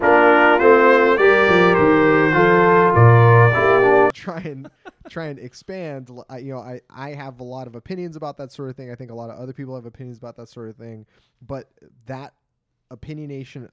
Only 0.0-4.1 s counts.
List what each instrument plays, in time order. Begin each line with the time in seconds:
0.00 tuba A#3, trombone D4, horn F4, trumpet A#4
0.59 tuba A3, trombone C4, trumpet C5
1.17 tuba G3, trombone G4, horn A#4, trumpet D5
1.48 tuba F3
1.74 tuba D#3, trumpet C5
2.32 tuba F3, trombone F4, horn A4
2.94 tuba A#2, horn A#4, trumpet D5
3.53 tuba A#3, trombone E4, horn G4
3.82 trombone D4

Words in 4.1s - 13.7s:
try and try and expand I, you know I I have a lot of opinions about that sort of thing. I think a lot of other people have opinions about that sort of thing, but that opinionation